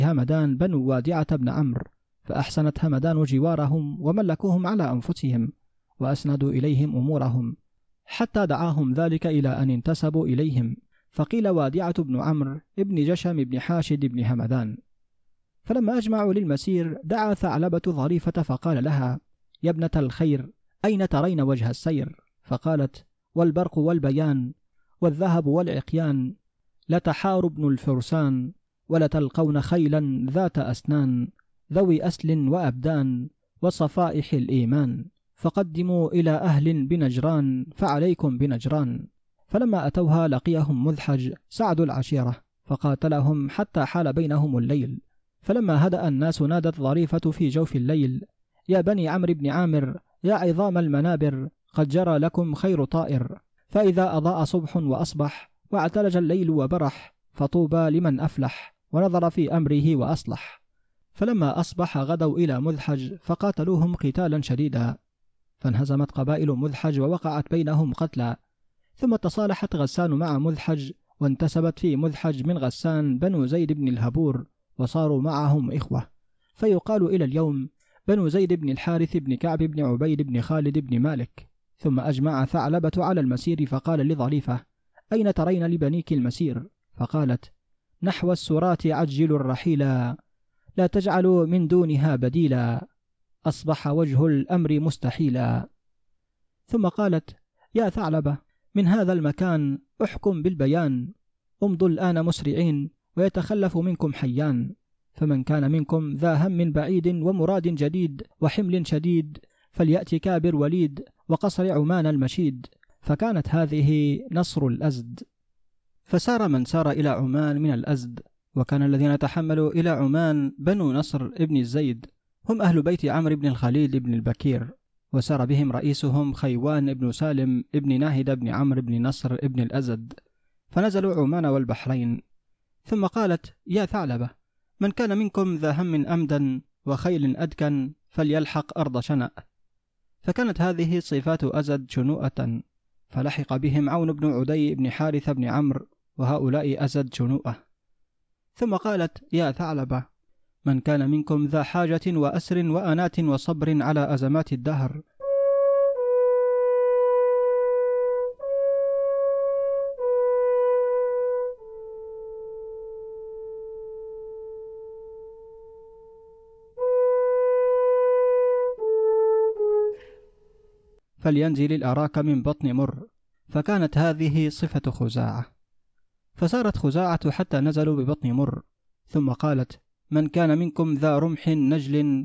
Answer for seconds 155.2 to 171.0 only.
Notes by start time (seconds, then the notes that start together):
155.20 C#5
155.95 B4
158.39 C#5
159.97 B4
161.57 A4
166.77 B4
168.78 A4
169.56 G#4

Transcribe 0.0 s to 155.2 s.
همدان بنو وادعة بن عمرو فأحسنت همدان جوارهم وملكوهم على أنفسهم. وأسندوا إليهم أمورهم حتى دعاهم ذلك إلى أن انتسبوا إليهم. فقيل وادعة بن عمرو ابن جشم بن حاشد بن همدان. فلما أجمعوا للمسير دعا ثعلبة ظريفة فقال لها يا ابنة الخير أين ترين وجه السير؟ فقالت والبرق والبيان والذهب والعقيان لتحار ابن الفرسان ولتلقون خيلا ذات أسنان ذوي أسل وأبدان وصفائح الإيمان. فقدموا إلى أهل بنجران فعليكم بنجران. فلما أتوها لقيهم مذحج سعد العشيرة فقاتلهم حتى حال بينهم الليل. فلما هدأ الناس نادت ظريفة في جوف الليل يا بني عمرو بن عامر يا عظام المنابر قد جرى لكم خير طائر. فإذا أضاء صبح وأصبح واعتلج الليل وبرح فطوبى لمن أفلح ونظر في أمره وأصلح. فلما أصبح غدوا إلى مذحج فقاتلوهم قتالا شديدا. فانهزمت قبائل مذحج ووقعت بينهم قتلى. ثم تصالحت غسان مع مذحج وانتسبت في مذحج من غسان بنو زيد بن الهبور وصاروا معهم إخوة. فيقال إلى اليوم بنو زيد بن الحارث بن كعب بن عبيد بن خالد بن مالك. ثم أجمع ثعلبة على المسير فقال لظريفة أين ترين لبنيك المسير؟ فقالت نحو السرات عجلوا الرحيلا. لا تجعلوا من دونها بديلا. أصبح وجه الأمر مستحيلا. ثم قالت يا ثعلبة من هذا المكان أحكم بالبيان. امضوا الآن مسرعين ويتخلف منكم حيان. فمن كان منكم ذا هم بعيد ومراد جديد وحمل شديد فليأت كابر وليد وقصر عمان المشيد. فكانت هذه نصر الأزد. فسار من سار إلى عمان من الأزد وكان الذين تحملوا إلى عمان بنو نصر ابن الزيد. هم أهل بيت عمرو بن الخليل بن البكير وسار بهم رئيسهم خيوان بن سالم ابن ناهد بن عمرو بن نصر ابن الأزد فنزلوا عمان والبحرين. ثم قالت يا ثعلبة من كان منكم ذا هم أمدا وخيل أدكن فليلحق أرض شنأ. فكانت هذه صفات أزد شنوءة فلحق بهم عون بن عدي بن حارث بن عمرو وهؤلاء أزد شنوءة. ثم قالت يا ثعلبة من كان منكم ذا حاجة وأسر وأنات وصبر على أزمات الدهر